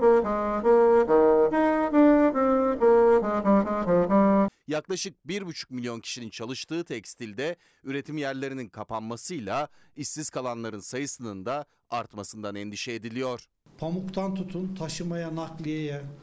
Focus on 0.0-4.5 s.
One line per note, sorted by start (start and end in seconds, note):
0.00 0.21 A#3
0.23 0.63 G#3
0.63 1.05 A#3
1.06 1.49 D#3
1.50 1.91 D#4
1.91 2.33 D4
2.33 2.75 C4
2.80 3.21 A#3
3.21 3.42 G#3
3.43 3.64 G3
3.64 3.85 G#3
3.85 4.07 F3
4.08 4.48 G3